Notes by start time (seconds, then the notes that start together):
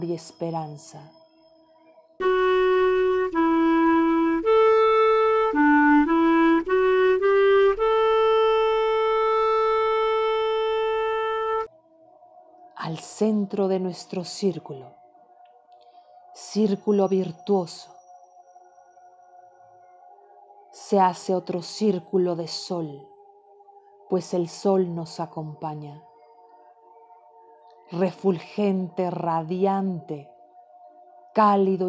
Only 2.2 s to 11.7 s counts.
2.20 F#4
3.32 E4
4.43 A4
5.53 D4
6.05 E4
6.66 F#4
7.19 G4
7.77 A4